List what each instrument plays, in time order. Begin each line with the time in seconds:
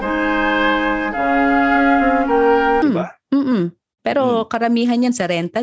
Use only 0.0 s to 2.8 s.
0.00 bassoon G#3, clarinet D#4, oboe C5, flute G#5
1.11 bassoon C#3, clarinet C#4, oboe G#4, flute F5
1.72 bassoon C#4
1.99 bassoon C4
2.26 bassoon A#3, oboe A#4, flute G5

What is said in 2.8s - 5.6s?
di ba? Mm-mm. Pero karamihan yan sa renta